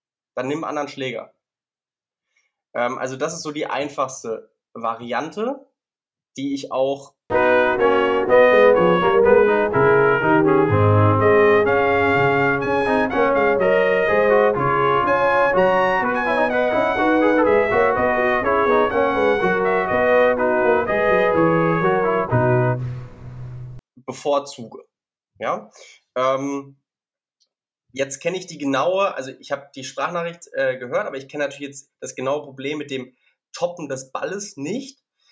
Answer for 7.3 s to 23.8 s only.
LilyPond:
<<
  \new Staff \with { instrumentName = "trumpet" } { \time 4/4 \tempo 4 = 124 b'4 cis''4 dis''4 cis''4 | b'4 ais'4. gis'4. | dis''4 f''2 gis''4 | fis''8 f''8 dis''2 cis''4 |
gis''4 ais''4 b'16 gis''8. fis''4~ | fis''4 e''4 dis''4 cis''4 | fis''4. e''8 dis''4 b'4 | dis''4 cis''2 b'4 | }
  \new Staff \with { instrumentName = "horn" } { \time 4/4 fis'2~ fis'8 b'8 gis'8 ais'8~ | ais'8 gis'4. g'4 dis'4 | gis'1 | cis''2 c''4 gis'4 |
cis''2 b'8 cis''8 dis''4 | b'4. cis''8 b'8 fis'8 gis'4 | cis''8 b'8 ais'4 b'4 fis'4 | b'2 ais'4 fis'4 | }
  \new Staff \with { instrumentName = "trombone" } { \time 4/4 dis'4 cis'4 b4. ais8 | b8 dis'8 e'4 dis'8 cis'8 c'4~ | c'4 cis'2~ cis'8 dis'8 | cis'4 ais'4 gis'8 fis'8 f'4~ |
f'4 fis'4. e'16 dis'16 b'8 e'8 | fis'8 gis'16 a'16 gis'8 fis'4. e'8 dis'8 | cis'4 fis'2 dis'4 | gis'2 fis'8 e'8 dis'4 | }
  \new Staff \with { instrumentName = "tuba" } { \time 4/4 b4 ais4 b8 gis8 f8 g8 | gis4 cis4 dis4 gis,4 | gis4 cis'4 cis4 cis'8 c'8 | ais8 gis8 fis4 gis4 cis4 |
cis'4 fis4 b4. cis'8 | dis'4 gis8 ais8 b4 cis'8 b8 | ais8 gis8 fis4 b4. ais8 | gis8 fis8 e4 fis4 b,4 | }
>>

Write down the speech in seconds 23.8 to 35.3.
bevorzuge. Ja. Ähm, jetzt kenne ich die genaue, also ich habe die Sprachnachricht äh, gehört, aber ich kenne natürlich jetzt das genaue Problem mit dem Toppen des Balles nicht.